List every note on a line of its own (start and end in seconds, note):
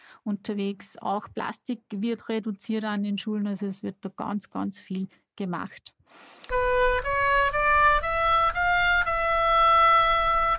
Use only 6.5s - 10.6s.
6.50 7.01 B4
7.03 7.52 C#5
7.52 8.01 D5
8.01 8.53 E5
8.54 9.05 F5
9.05 10.58 E5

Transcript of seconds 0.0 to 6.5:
unterwegs. Auch Plastik wird reduziert an den Schulen, also es wird da ganz, ganz viel gemacht.